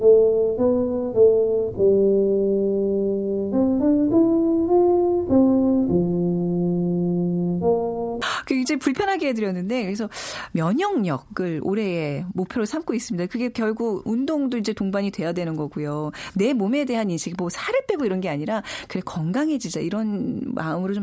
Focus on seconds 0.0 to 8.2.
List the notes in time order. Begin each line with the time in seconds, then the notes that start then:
0.00 A3
0.57 B3
1.14 A3
1.77 G3
3.52 C4
3.79 D4
4.11 E4
4.67 F4
5.29 C4
5.89 F3
7.61 A#3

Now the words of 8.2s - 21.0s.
그 이제 불편하게 해드렸는데 그래서 면역력을 올해의 목표로 삼고 있습니다. 그게 결국 운동도 이제 동반이 돼야 되는 거고요. 내 몸에 대한 인식, 뭐 살을 빼고 이런 게 아니라 그래 건강해지자 이런 마음으로 좀